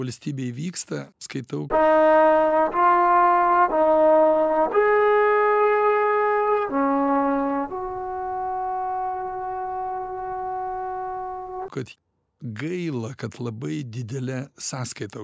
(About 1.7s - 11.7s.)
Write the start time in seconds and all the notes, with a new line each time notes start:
1.71 D#4
2.71 F4
3.70 D#4
4.72 G#4
6.69 C#4
7.69 F#4